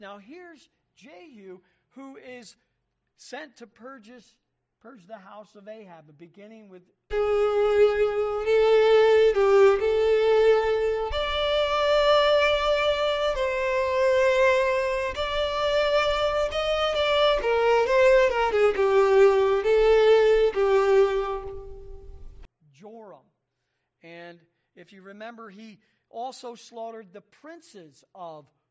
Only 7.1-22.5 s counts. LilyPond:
\new Staff \with { instrumentName = "violin" } { \time 4/4 \tempo 4 = 134 gis'2. a'4~ | a'4 g'4 a'2~ | a'4 d''2.~ | d''2 c''2~ |
c''2 d''2~ | d''4 dis''4 d''4 ais'4 | c''4 ais'8 gis'8 g'2 | a'2 g'2 | }